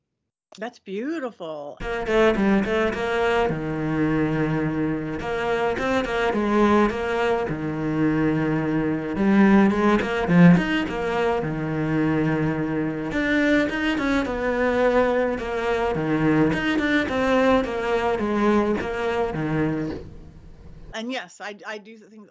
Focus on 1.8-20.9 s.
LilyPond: \new Staff \with { instrumentName = "cello" } { \time 4/4 \tempo 4 = 106 ais8 a8 g8 a8 ais4 dis4~ | dis2 ais4 c'8 ais8 | gis4 ais4 dis2~ | dis4 g4 gis8 ais8 f8 dis'8 |
ais4 dis2. | d'4 dis'8 cis'8 b2 | ais4 dis4 dis'8 d'8 c'4 | ais4 gis4 ais4 dis4 | }